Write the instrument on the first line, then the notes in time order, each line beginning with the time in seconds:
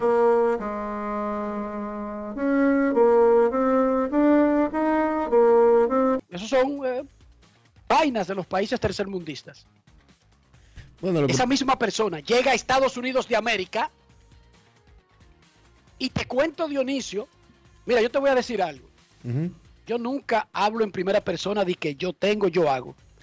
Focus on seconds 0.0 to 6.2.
bassoon
0.00 A#3
0.59 G#3
2.35 C#4
2.94 A#3
3.50 C4
4.10 D4
4.72 D#4
5.30 A#3
5.88 C4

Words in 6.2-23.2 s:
Esos son eh, vainas de los países tercermundistas. Bueno, Esa misma persona llega a Estados Unidos de América y te cuento, Dionisio, mira, yo te voy a decir algo. Yo nunca hablo en primera persona de que yo tengo, yo hago.